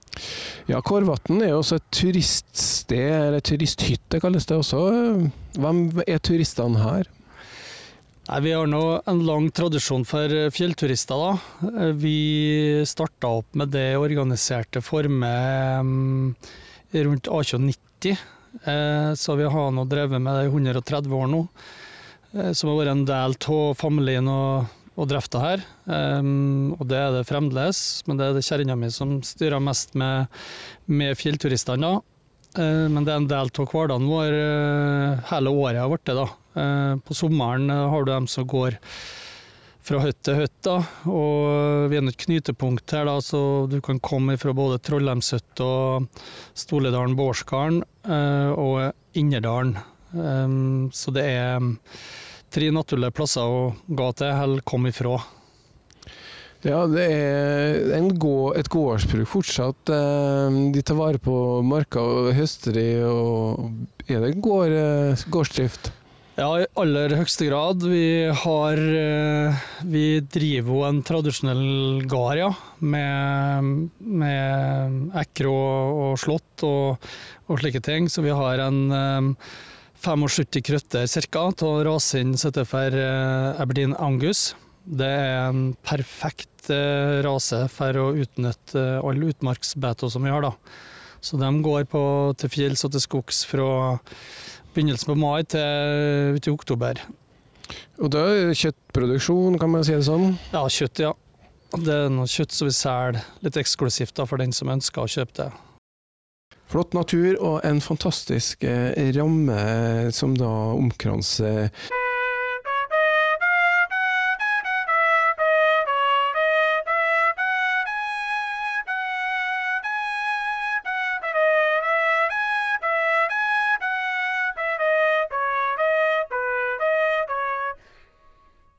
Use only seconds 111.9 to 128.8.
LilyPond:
\new Staff \with { instrumentName = "trumpet" } { \time 4/4 \tempo 4 = 121 b'4. cis''8 dis''4 f''4 | fis''4 gis''8 fis''8 e''4 dis''4 | cis''4 dis''4 e''4 fis''4 | gis''2 fis''2 |
gis''2 fis''8. e''16 dis''4 | e''4 gis''4 e''4 gis''4 | fis''4. e''8 dis''4 cis''4 | dis''4 b'4 dis''4 cis''4 | }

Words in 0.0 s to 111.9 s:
Ja, Kårvatn er jo også et turiststed, eller turisthytte kalles det også. Hvem er turistene her? Nei, Vi har nå en lang tradisjon for fjellturister. da. Vi starta opp med det organiserte former rundt A290. Så vi har nå drevet med det i 130 år nå. Som har vært en del av familien og, og drifta her. Og det er det fremdeles, men det er det kjerringa mi som styrer mest med, med fjellturistene. Men det er en del av hverdagen vår hele året har blitt det, da. På sommeren har du dem som går fra hytte til hytte, og vi er et knytepunkt her, da, så du kan komme fra både Trollheimshytta og Stoledalen Bårdskaren og Innerdalen. Så det er tre naturlige plasser å gå til eller komme ifra. Ja, det er gå, et gårdsbruk fortsatt. De tar vare på marka og høster de, og er det gård, gårdsdrift? Ja, i aller høyeste grad. Vi har Vi driver jo en tradisjonell gard, ja. Med, med ekker og, og slått og, og, slike ting. Så vi har en 75 krøtter ca. av rasen rase inn for Aberdeen Angus. Det er en perfekt rase for å utnytte alle utmarksbeiter som vi har. da. Så de går på, til fjells og til skogs fra begynnelsen på mai til uti oktober. Og da er det kjøttproduksjon, kan man si det sånn? Ja, kjøtt, ja. Det er noe kjøtt som vi selger litt eksklusivt da, for den som ønsker å kjøpe det. Flott natur og en fantastisk eh, ramme som da omkranser